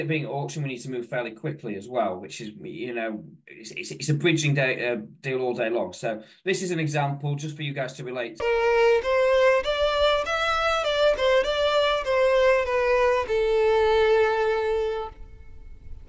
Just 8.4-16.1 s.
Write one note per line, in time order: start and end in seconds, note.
8.40 9.01 A#4
9.03 9.63 C5
9.63 10.24 D5
10.25 10.84 E5
10.84 11.14 D5
11.17 11.43 C5
11.43 12.04 D5
12.04 12.65 C5
12.65 13.25 B4
13.27 15.09 A4